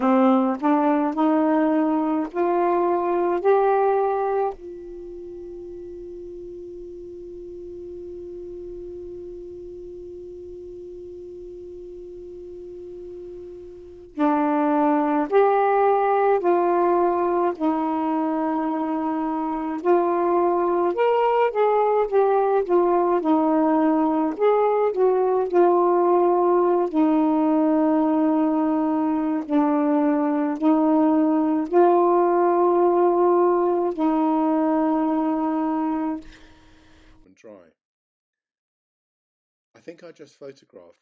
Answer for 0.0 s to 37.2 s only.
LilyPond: \new Staff \with { instrumentName = "saxophone" } { \time 4/4 \tempo 4 = 53 c'8 d'8 dis'4 f'4 g'4 | f'1~ | f'1~ | f'8 d'4 g'4 f'4 dis'8~ |
dis'4. f'4 ais'8 gis'8 g'8 | f'8 dis'4 gis'8 fis'8 f'4~ f'16 dis'16~ | dis'2 d'4 dis'4 | f'2 dis'2 | }